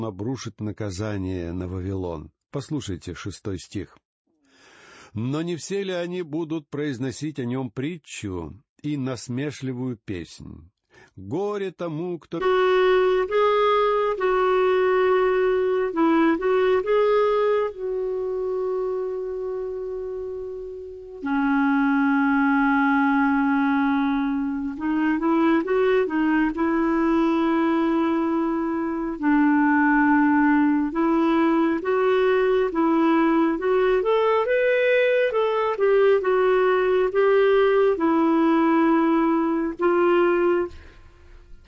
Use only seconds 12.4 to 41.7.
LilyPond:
\new Staff \with { instrumentName = "clarinet" } { \time 4/4 \tempo 4 = 68 fis'4 gis'4 fis'2 | e'8 fis'8 gis'4 fis'2~ | fis'2 cis'2~ | cis'2 dis'8 e'8 fis'8 dis'8 |
e'2. d'4~ | d'4 e'4 fis'4 e'4 | fis'8 a'8 b'4 a'8 g'8 fis'4 | g'4 e'2 f'4 | }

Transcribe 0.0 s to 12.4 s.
обрушит наказание на Вавилон. Послушайте шестой стих. «Но не все ли они будут произносить о нем притчу и насмешливую песнь? Горе тому, кто